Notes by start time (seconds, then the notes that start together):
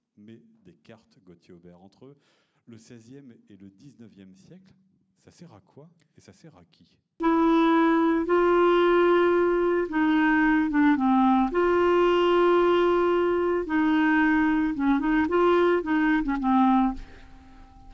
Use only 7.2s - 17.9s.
7.20 E4
8.25 F4
9.89 D#4
10.70 D4
10.96 C4
11.51 F4
13.66 D#4
14.74 C#4
14.99 D#4
15.28 F4
15.82 D#4
16.23 C#4
16.39 C4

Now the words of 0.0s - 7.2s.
mais des cartes Gauthier Aubert. Entre eux, le 16e et le 19e siècle, ça sert à quoi et ça sert à qui?